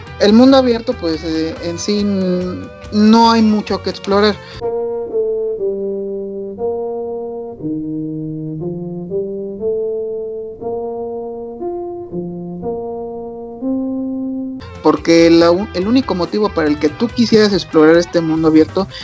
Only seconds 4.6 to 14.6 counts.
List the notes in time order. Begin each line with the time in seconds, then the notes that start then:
4.60 A#3
5.10 A3
5.57 G3
6.57 A#3
7.60 D#3
8.60 F3
9.10 G3
9.59 A3
10.60 A#3
11.60 F4
12.11 F3
12.62 A#3
13.60 C4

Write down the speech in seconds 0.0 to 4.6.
el mundo abierto pues eh, en sí no hay mucho que explorar